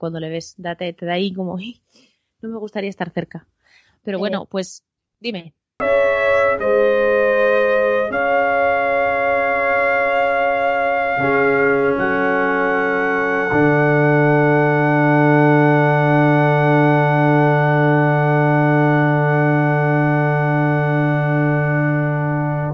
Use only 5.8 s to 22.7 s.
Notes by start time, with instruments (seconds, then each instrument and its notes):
5.80 tuba C#4, trombone G#4, horn C#5, trumpet E5
6.58 tuba G#3, horn C5, trumpet D#5
8.10 tuba C#4, horn C#5, trumpet F5
11.17 tuba C#3, trombone C#4, horn G#4
11.97 tuba F#3, horn A4, trumpet F#5
13.51 tuba D3, trombone D4